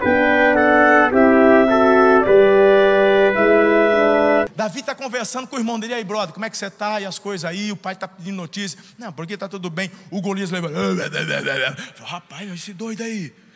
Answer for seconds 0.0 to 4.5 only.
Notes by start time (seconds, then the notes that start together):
0.00 B3 D4 B4 G5
0.54 A4 F#5
1.11 C4 E4 G4 E5
1.69 F#4 A4
2.20 G4 B4 D5
2.27 G3
3.34 G#3 E4 E5
3.91 D4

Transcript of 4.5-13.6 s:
Davi está conversando com o irmão dele. aí, brother, como é que você está? E as coisas aí. O pai está pedindo notícia. Não, porque está tudo bem. O Golias levou. Rapaz, esse doido aí.